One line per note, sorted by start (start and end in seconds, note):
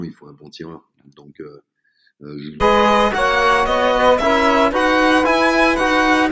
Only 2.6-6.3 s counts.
2.60 3.12 G#3
2.60 3.11 G#4
2.60 3.11 B4
2.60 3.13 D#5
3.11 3.66 A#3
3.11 4.17 F#4
3.11 3.95 C#5
3.11 3.65 F#5
3.65 4.19 B3
3.65 4.18 D#5
3.95 4.21 B4
4.18 4.72 C#4
4.18 4.73 E4
4.18 4.71 A#4
4.18 4.71 E5
4.71 5.25 D#4
4.71 5.24 F#4
4.71 6.30 B4
4.71 5.25 F#5
5.24 5.77 E4
5.24 5.78 E4
5.24 5.75 G#5
5.75 6.31 D#4
5.75 6.31 F#4
5.75 6.29 F#5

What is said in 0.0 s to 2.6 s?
il faut un bon tireur. Donc, je